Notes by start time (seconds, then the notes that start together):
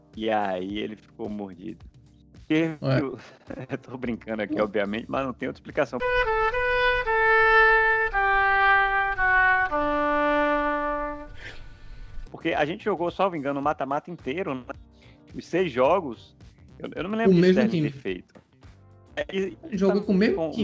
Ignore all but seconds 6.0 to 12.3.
6.00 B4
6.25 A4
6.52 B4
7.05 A4
8.12 G4
9.16 F#4
9.69 D4